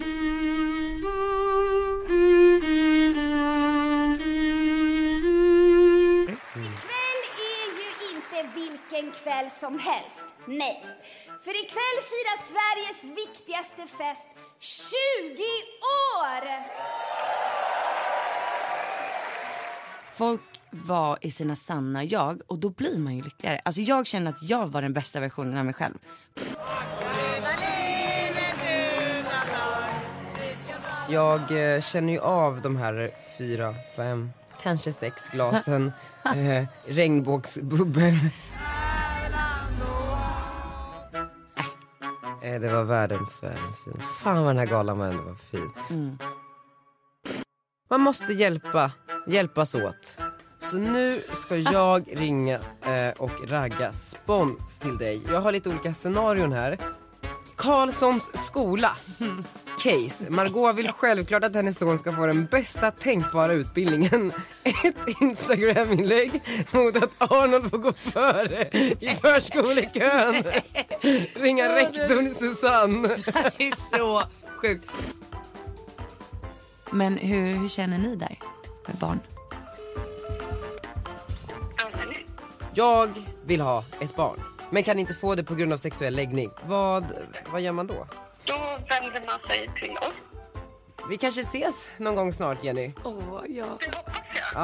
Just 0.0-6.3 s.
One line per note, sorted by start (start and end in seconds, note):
0.00 1.02 D#4
1.02 2.06 G4
2.08 2.60 F4
2.61 3.13 D#4
3.14 4.18 D4
4.19 5.22 D#4
5.22 6.26 F4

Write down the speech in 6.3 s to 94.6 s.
Ikväll är ju inte vilken kväll som helst. Nej, för ikväll firar Sveriges viktigaste fest 20 år! Folk var i sina sanna jag och då blir man ju lyckligare. Alltså jag känner att jag var den bästa versionen av mig själv. Jag eh, känner ju av de här fyra, fem, kanske sex glasen eh, regnbågsbubbel. Eh, det var världens, världens finaste. Fan vad den här galan var ändå var fin. Man måste hjälpa, hjälpas åt. Så nu ska jag ringa eh, och ragga spons till dig. Jag har lite olika scenarion här. Karlssons skola. Case. Margot vill självklart att hennes son ska få den bästa tänkbara utbildningen. Ett Instagram-inlägg mot att Arnold får gå före i förskolekön. Ringa rektorn Susanne. Det är så sjukt. Men hur, hur känner ni där med barn? Jag vill ha ett barn, men kan inte få det på grund av sexuell läggning. Vad, vad gör man då? Då vänder man sig till oss. Vi kanske ses någon gång snart Jenny. Åh, ja. Det hoppas jag.